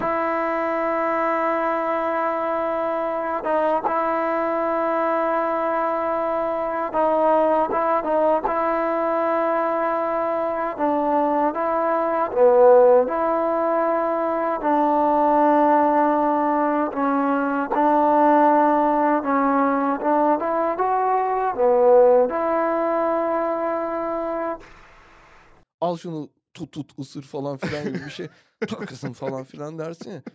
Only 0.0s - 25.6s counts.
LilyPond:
\new Staff \with { instrumentName = "trombone" } { \time 4/4 \tempo 4 = 78 e'1~ | e'8 dis'8 e'2.~ | e'4 dis'4 e'8 dis'8 e'4~ | e'2 d'4 e'4 |
b4 e'2 d'4~ | d'2 cis'4 d'4~ | d'4 cis'4 d'8 e'8 fis'4 | b4 e'2. | }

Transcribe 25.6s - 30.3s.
Al şunu tut tut ısır falan filan gibi bir şey. Takısın falan filan dersin ya.